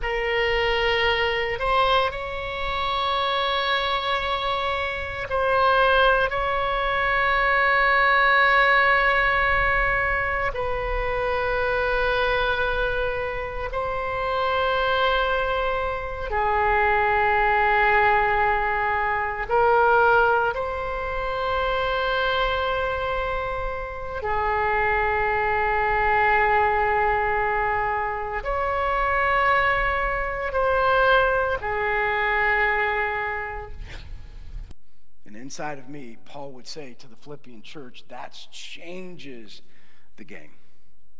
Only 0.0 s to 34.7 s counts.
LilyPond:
\new Staff \with { instrumentName = "oboe" } { \time 4/4 \tempo 4 = 57 ais'4. c''8 cis''2~ | cis''4 c''4 cis''2~ | cis''2 b'2~ | b'4 c''2~ c''8 gis'8~ |
gis'2~ gis'8 ais'4 c''8~ | c''2. gis'4~ | gis'2. cis''4~ | cis''4 c''4 gis'2 | }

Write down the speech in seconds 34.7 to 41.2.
And inside of me, Paul would say to the Philippian church, that changes the game,